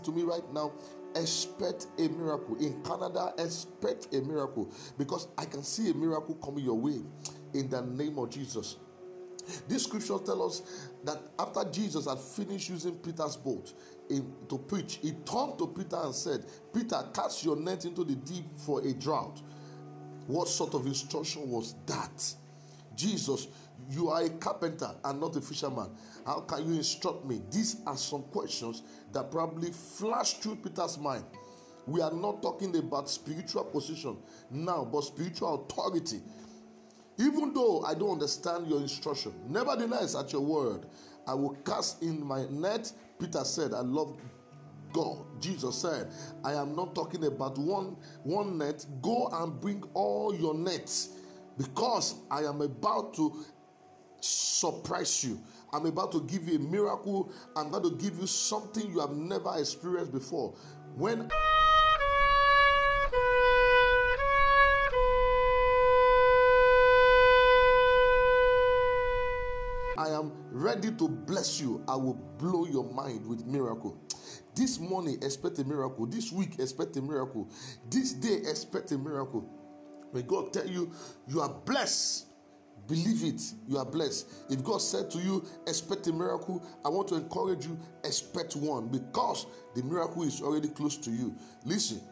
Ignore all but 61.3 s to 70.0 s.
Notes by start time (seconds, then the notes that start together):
61.30 D#5
61.98 C#5
63.12 B4
64.17 C#5
64.92 B4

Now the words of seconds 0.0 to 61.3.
to me right now, expect a miracle. In Canada, expect a miracle because I can see a miracle coming your way in the name of Jesus. This scripture tells us that after Jesus had finished using Peter's boat in, to preach, he turned to Peter and said, Peter, cast your net into the deep for a drought. What sort of instruction was that? Jesus, you are a carpenter and not a fisherman. How can you instruct me? These are some questions that probably flashed through Peter's mind. We are not talking about spiritual position now, but spiritual authority. Even though I don't understand your instruction, nevertheless, at your word, I will cast in my net. Peter said, I love God. Jesus said, I am not talking about one, one net. Go and bring all your nets because I am about to surprise you. I'm about to give you a miracle. I'm going to give you something you have never experienced before. When